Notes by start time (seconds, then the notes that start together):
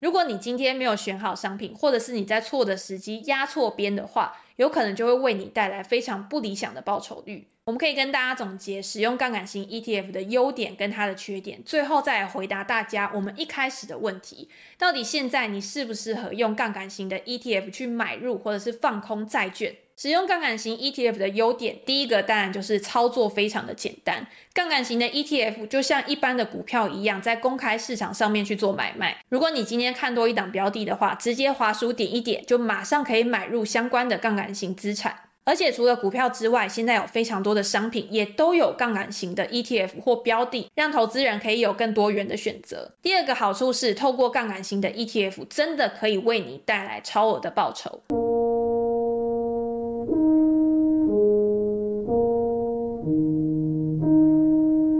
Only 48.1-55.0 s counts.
48.10 A#3
50.10 D#4
51.06 G#3
52.07 A#3
53.02 D#3
54.02 D#4